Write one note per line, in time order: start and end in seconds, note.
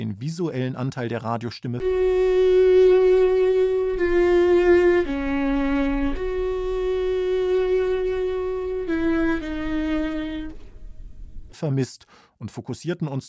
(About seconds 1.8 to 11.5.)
1.80 3.98 F#4
3.98 5.05 F4
5.05 6.14 C#4
6.15 8.87 F#4
8.87 9.41 E4
9.41 10.50 D#4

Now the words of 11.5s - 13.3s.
vermisst und fokussierten uns